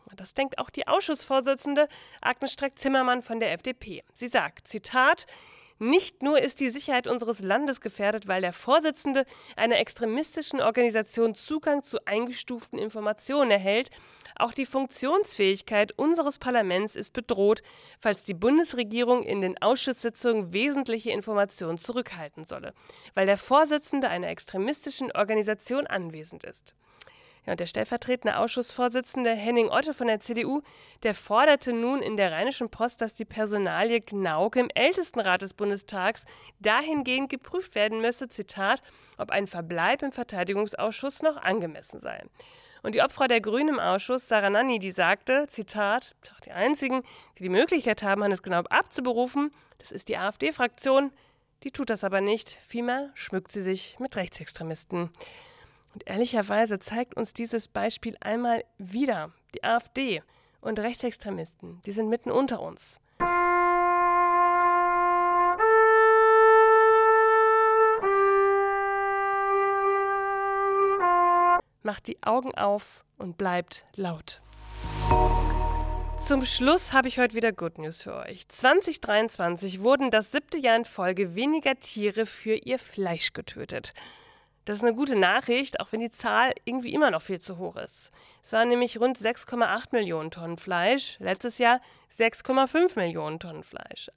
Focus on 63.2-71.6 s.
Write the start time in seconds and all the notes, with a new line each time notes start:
63.20 F4
65.58 A4
68.02 G4
71.00 F4